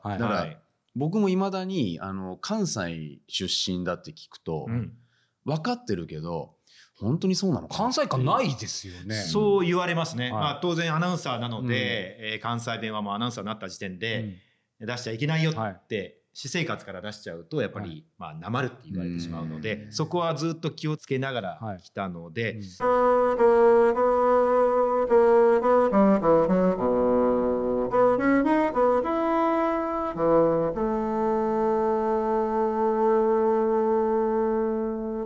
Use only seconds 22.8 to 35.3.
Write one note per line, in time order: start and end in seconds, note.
22.80 23.37 B3
23.37 23.93 A#3
23.93 25.07 B3
25.08 25.61 A#3
25.61 25.89 B3
25.91 26.19 G3
26.21 26.47 E3
26.47 26.76 F#3
26.76 27.89 B2
27.90 28.17 B3
28.17 28.44 C#4
28.44 28.72 D#4
28.73 29.01 B3
29.03 30.15 E4
30.15 30.71 E3
30.74 35.26 A3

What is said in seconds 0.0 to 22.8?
はいだから、はい僕も未だに、あの、関西出身だって聞くと、うん分かってるけど、本当にそうなの関西感ないですよね。そう言われますね。はい。まあ当然アナウンサーなので、うん。えー関西弁はもうアナウンサーになった時点で、出しちゃいけないよって、私生活から出しちゃうと、やっぱり、はい。まあ、なまるって言われてしまうのうで、そこはずっと気をつけながら来たので、うん。